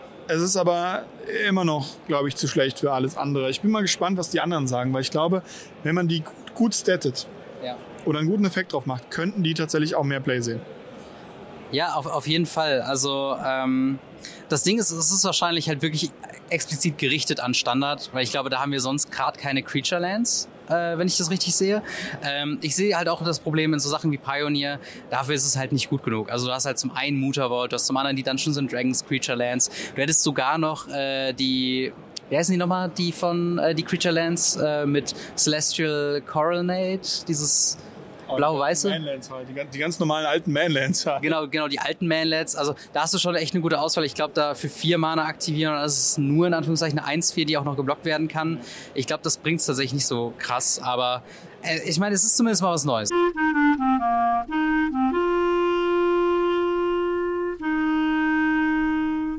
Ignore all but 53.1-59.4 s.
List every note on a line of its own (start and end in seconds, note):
53.10 53.31 F4
53.34 53.53 D#4
53.53 53.75 D4
53.77 53.98 C4
53.98 54.43 A#3
54.48 54.90 D#4
54.90 55.11 C4
55.11 57.57 F4
57.59 59.38 D#4